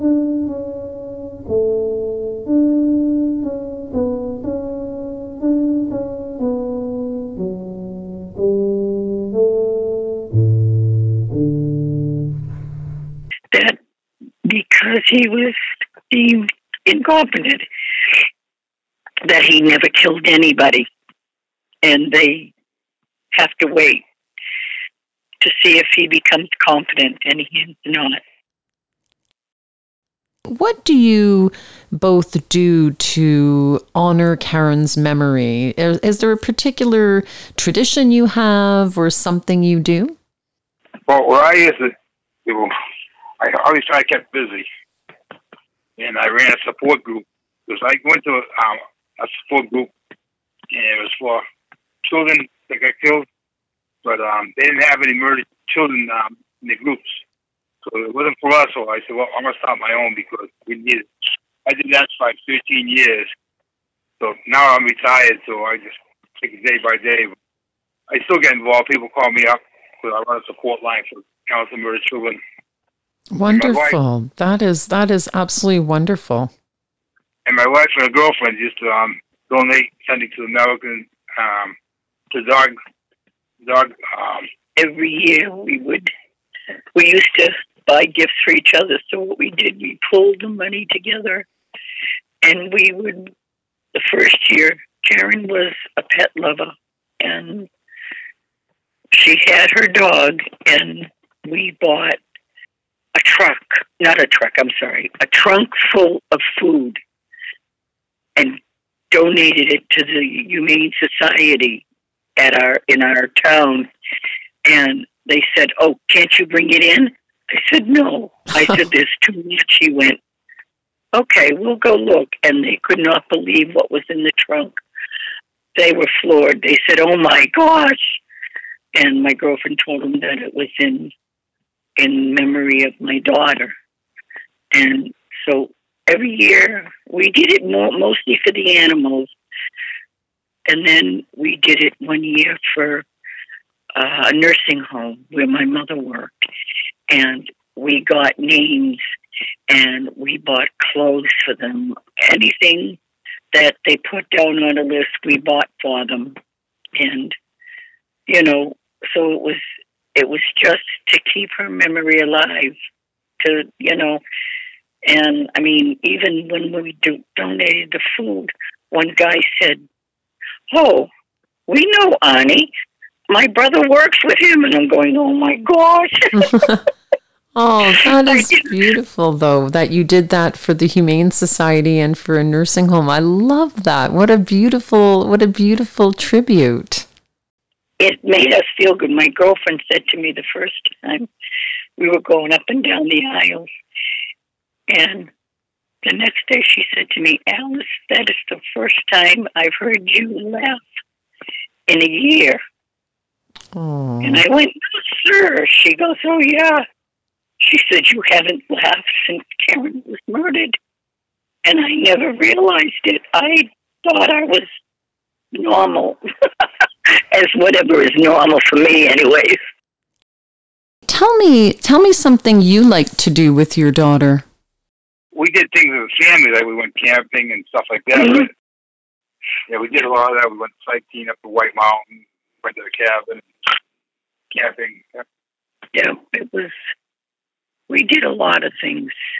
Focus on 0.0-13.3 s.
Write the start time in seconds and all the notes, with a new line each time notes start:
0.00 D4
0.46 C#4
1.48 A3
2.45 D4
3.42 C#4
3.93 B3
4.43 C#4
5.40 D4
5.90 C#4
6.39 B3
7.37 F#3
8.37 G3
9.32 A3
10.32 A2
11.31 D3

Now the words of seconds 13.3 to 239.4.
that because he was deemed incompetent, that he never killed anybody, and they have to wait to see if he becomes competent, and he is not. What do you both do to honor Karen's memory? Is, is there a particular tradition you have or something you do? Well, where I used to, you know, I always try to keep busy, and I ran a support group because I went to um, a support group, and it was for children that got killed, but um, they didn't have any murdered children um, in the groups, so it wasn't for us. So I said, well, I'm gonna start my own because we need it. I did that for like 13 years, so now I'm retired, so I just take it day by day. I still get involved. People call me up because I run a support line for counseling murdered children. Wonderful. That is that is absolutely wonderful. And my wife and her girlfriend used to um, donate something to American um, to dog dog um, Every year we would, we used to buy gifts for each other. So what we did, we pulled the money together, and we would. The first year, Karen was a pet lover, and she had her dog, and we bought a truck, not a truck, I'm sorry, a trunk full of food and donated it to the Humane Society at our in our town and they said, Oh, can't you bring it in? I said, No. I said, There's too much. He went, Okay, we'll go look and they could not believe what was in the trunk. They were floored. They said, Oh my gosh and my girlfriend told them that it was in in memory of my daughter. And so every year we did it more, mostly for the animals, and then we did it one year for uh, a nursing home where my mother worked, and we got names and we bought clothes for them. Anything that they put down on a list, we bought for them, and you know, so it was it was just to keep her memory alive to you know And I mean, even when we do, donated the food, one guy said, "Oh, we know Arnie. My brother works with him." And I'm going, "Oh my gosh." Oh, that is beautiful, though, that you did that for the Humane Society and for a nursing home. I love that. What a beautiful, what a beautiful tribute. It made us feel good. My girlfriend said to me the first time we were going up and down the aisles, and the next day she said to me, Alice, that is the first time I've heard you laugh in a year. Oh. And I went, no, sir. She goes, oh, yeah. She said, You haven't laughed since Karen was murdered. And I never realized it. I thought I was normal, as whatever is normal for me, anyways. Tell me, tell me something you like to do with your daughter. We did things as a family, like we went camping and stuff like that. Mhm. But, yeah, we did a lot of that. We went sightseeing up to White Mountain, went to the cabin, camping. Yeah. Yeah, it was. We did a lot of things